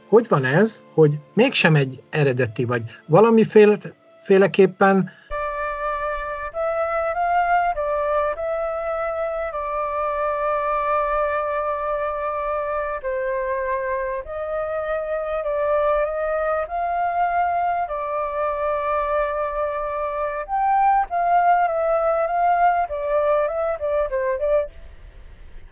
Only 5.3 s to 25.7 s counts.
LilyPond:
\new Staff \with { instrumentName = "flute" } { \time 4/4 \tempo 4 = 99 d''2 e''4 f''4 | d''4 e''2 d''4~ | d''1~ | d''8. c''2 dis''4~ dis''16~ |
dis''8. d''4 dis''4 f''4~ f''16~ | f''8. d''2.~ d''16~ | d''4 g''4 f''4 e''4 | f''4 d''4 e''8 d''8 c''8 d''8 | }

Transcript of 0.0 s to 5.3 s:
hogy van ez, hogy mégsem egy eredeti, vagy valamiféleképpen